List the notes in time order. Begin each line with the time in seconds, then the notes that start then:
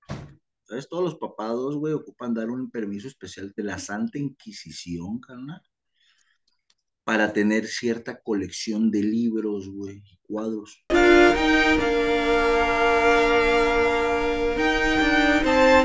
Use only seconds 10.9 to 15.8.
10.90 D4 F4 A#4 F5
11.35 D#4 G5
11.77 A#3 D4 F5
14.56 D#4 G5
15.00 D4
15.42 C4 C5 A5